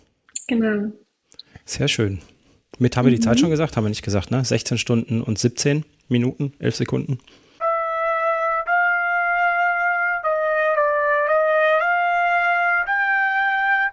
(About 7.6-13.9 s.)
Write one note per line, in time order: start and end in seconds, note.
7.60 8.65 E5
8.66 10.23 F5
10.23 10.75 D#5
10.75 11.27 D5
11.27 11.80 D#5
11.80 12.85 F5
12.86 13.91 G5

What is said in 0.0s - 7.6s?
Genau. Sehr schön. Mit haben wir die Zeit mhm. schon gesagt? Haben wir nicht gesagt, ne? 16 Stunden und 17 Minuten, 11 Sekunden.